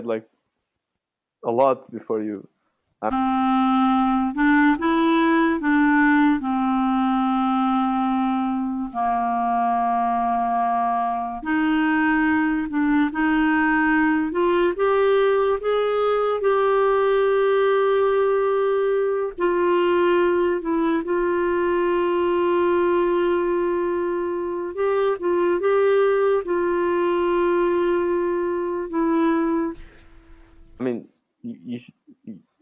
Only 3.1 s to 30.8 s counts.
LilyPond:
\new Staff \with { instrumentName = "clarinet" } { \time 4/4 \tempo 4 = 72 c'4. d'8 e'4 d'4 | c'2. ais4~ | ais2 dis'4. d'8 | dis'4. f'8 g'4 gis'4 |
g'2.~ g'8 f'8~ | f'4 e'8 f'2~ f'8~ | f'2 g'8 f'8 g'4 | f'2. e'4 | }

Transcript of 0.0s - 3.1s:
it like a lot before you. I